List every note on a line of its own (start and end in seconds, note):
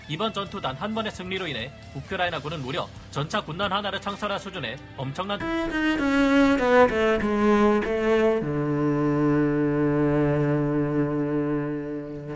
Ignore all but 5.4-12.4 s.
5.40 5.70 E4
5.70 5.98 D#4
5.98 6.58 C#4
6.58 6.89 B3
6.89 7.20 A3
7.21 7.81 G#3
7.84 8.41 A3
8.41 12.35 D3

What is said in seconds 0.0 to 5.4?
이번 전투 단 한 번의 승리로 인해 우크라이나군은 무려 전차 군단 하나를 창설할 수준의 엄청난